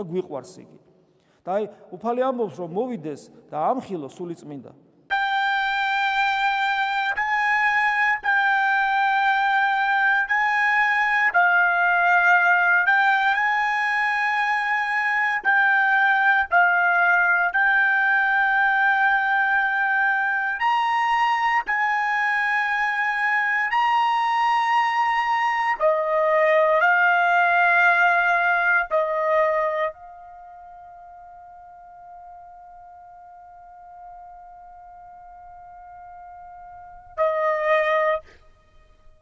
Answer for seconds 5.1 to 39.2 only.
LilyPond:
\new Staff \with { instrumentName = "trumpet" } { \time 4/4 \tempo 4 = 58 g''2 gis''4 g''4~ | g''4 gis''4 f''4. g''8 | gis''2 g''4 f''4 | g''2. ais''4 |
gis''2 ais''2 | dis''4 f''2 dis''4 | f''1~ | f''2. dis''4 | }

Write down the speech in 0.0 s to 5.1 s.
გვიყვარს იგი. და აი, უფალი ამბობს, რომ მოვიდეს და ამხილოს სულიწმინდა.